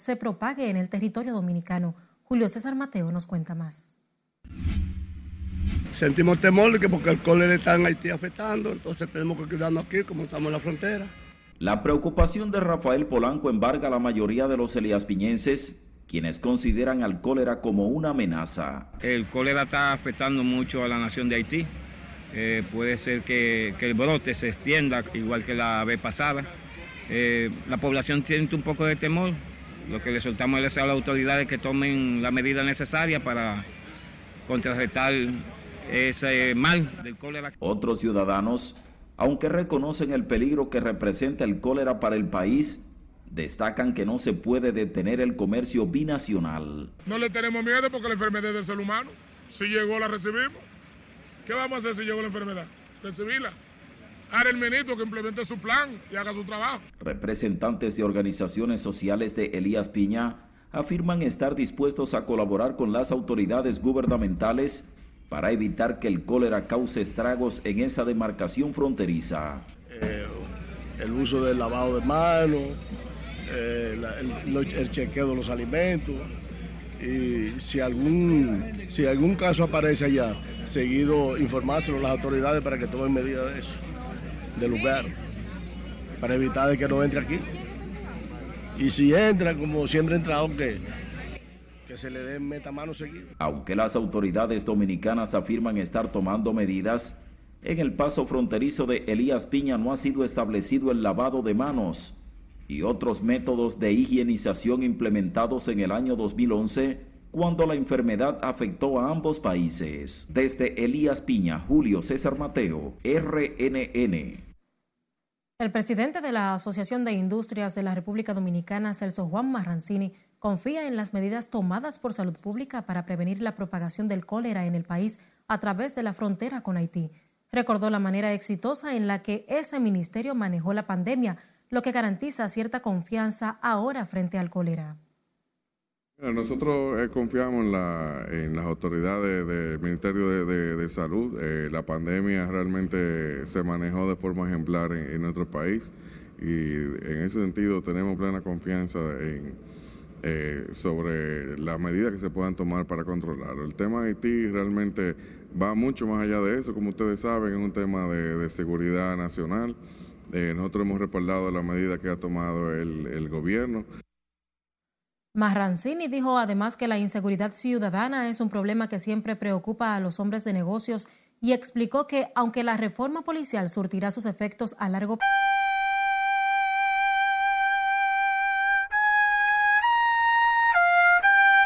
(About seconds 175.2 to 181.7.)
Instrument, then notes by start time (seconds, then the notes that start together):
trumpet
175.20 G5
178.90 G#5
179.82 A#5
180.73 F5
181.22 G5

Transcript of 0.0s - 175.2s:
se propague en el territorio dominicano. Julio César Mateo nos cuenta más. Sentimos temor de que porque el cólera está en Haití afectando, entonces tenemos que cuidarnos aquí como estamos en la frontera. La preocupación de Rafael Polanco embarga a la mayoría de los eliaspiñenses quienes consideran al cólera como una amenaza. El cólera está afectando mucho a la nación de Haití. Eh, puede ser que, el brote se extienda igual que la vez pasada. Eh, la población tiene un poco de temor. Lo que le soltamos es a las autoridades que tomen la medida necesaria para contrarrestar ese mal del cólera. Otros ciudadanos Aunque reconocen el peligro que representa el cólera para el país, destacan que no se puede detener el comercio binacional. No le tenemos miedo porque la enfermedad es del ser humano. Si llegó, la recibimos. ¿Qué vamos a hacer si llegó la enfermedad? Recibirla. Ahora el ministro que implemente su plan y haga su trabajo. Representantes de organizaciones sociales de Elías Piña afirman estar dispuestos a colaborar con las autoridades gubernamentales para evitar que el cólera cause estragos en esa demarcación fronteriza. Eh, el uso del lavado de manos, eh, el, chequeo de los alimentos y si algún, si algún caso aparece allá, seguido informárselo a las autoridades para que tomen medidas de eso, del lugar, para evitar de que no entre aquí. Y si entra, como siempre ha entrado, que, que se le dé mano seguido. Aunque las autoridades dominicanas afirman estar tomando medidas, en el paso fronterizo de Elías Piña no ha sido establecido el lavado de manos y otros métodos de higienización implementados en el año 2011 cuando la enfermedad afectó a ambos países. Desde Elías Piña, Julio César Mateo, RNN. El presidente de la Asociación de Industrias de la República Dominicana, Celso Juan Marrancini, confía en las medidas tomadas por salud pública para prevenir la propagación del cólera en el país a través de la frontera con Haití. Recordó la manera exitosa en la que ese ministerio manejó la pandemia lo que garantiza cierta confianza ahora frente al cólera. Nosotros eh, confiamos en, las autoridades del Ministerio de, Salud. Eh, la pandemia realmente se manejó de forma ejemplar en, nuestro país y en ese sentido tenemos plena confianza eh, sobre las medidas que se puedan tomar para controlarlo. El tema de Haití realmente va mucho más allá de eso, como ustedes saben, es un tema de seguridad nacional. Nosotros hemos respaldado la medida que ha tomado el, gobierno. Marrancini dijo además que la inseguridad ciudadana es un problema que siempre preocupa a los hombres de negocios y explicó que, aunque la reforma policial surtirá sus efectos a largo